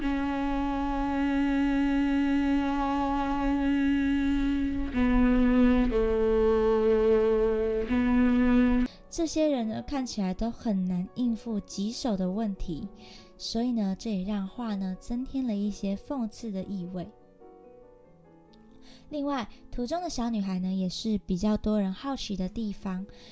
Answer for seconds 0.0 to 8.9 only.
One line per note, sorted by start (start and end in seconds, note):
0.00 4.92 C#4
4.93 5.91 B3
5.91 7.87 A3
7.88 8.86 B3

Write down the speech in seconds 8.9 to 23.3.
这些人呢看起来都很难应付棘手的问题，所以呢，这也让画呢增添了一些讽刺的意味。另外，图中的小女孩呢，也是比较多人好奇的地方。